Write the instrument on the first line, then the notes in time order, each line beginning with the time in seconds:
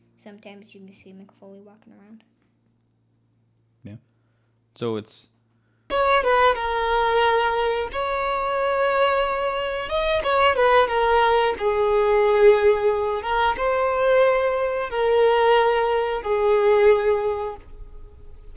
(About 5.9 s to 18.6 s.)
violin
5.90 C#5
6.24 B4
6.55 A#4
7.92 C#5
9.88 D#5
10.23 C#5
10.56 B4
10.88 A#4
11.58 G#4
13.22 A#4
13.57 C5
14.89 A#4
16.22 G#4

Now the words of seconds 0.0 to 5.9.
sometimes you can see Mick Foley walking around. Yeah, so it's